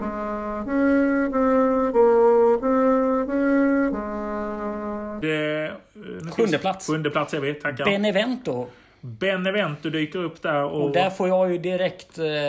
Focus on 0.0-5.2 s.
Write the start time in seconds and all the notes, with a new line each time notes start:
0.00 G#3
0.65 C#4
1.31 C4
1.92 A#3
2.61 C4
3.26 C#4
3.91 G#3